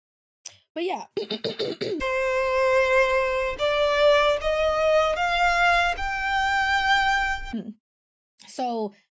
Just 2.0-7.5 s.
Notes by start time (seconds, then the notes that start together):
2.00 C5
3.58 D5
4.41 D#5
5.15 F5
5.97 G5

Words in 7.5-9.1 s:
so